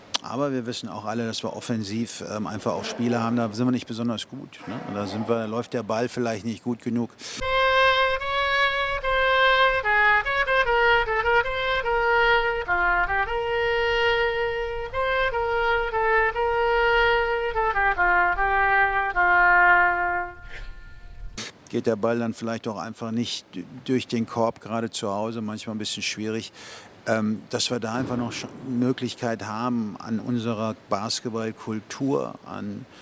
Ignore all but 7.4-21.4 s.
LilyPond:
\new Staff \with { instrumentName = "oboe" } { \time 4/4 \tempo 4 = 148 c''2 cis''2 | c''2 gis'4 cis''8 c''8 | ais'4 a'8 ais'8 c''4 ais'4~ | ais'4 f'4 g'8 ais'4.~ |
ais'2~ ais'8 c''4 ais'8~ | ais'4 a'4 ais'2~ | ais'4 a'8 g'8 f'4 g'4~ | g'4 f'2. | }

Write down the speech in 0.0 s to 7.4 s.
aber wir wissen auch alle, dass wir offensiv ähm, einfach auch Spieler haben, da sind wir nicht besonders gut. Ne? Da sind wir, läuft der Ball vielleicht nicht gut genug,